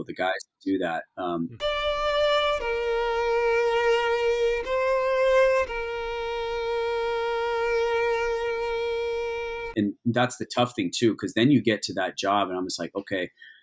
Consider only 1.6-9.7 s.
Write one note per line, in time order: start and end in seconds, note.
1.60 2.60 D5
2.60 4.63 A#4
4.65 5.66 C5
5.67 9.74 A#4